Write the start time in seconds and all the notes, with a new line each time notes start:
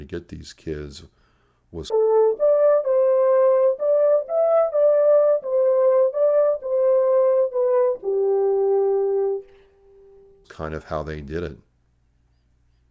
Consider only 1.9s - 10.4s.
1.90 A4
2.39 D5
2.84 C5
3.79 D5
4.28 E5
4.72 D5
5.42 C5
6.13 D5
6.62 C5
7.52 B4
8.02 G4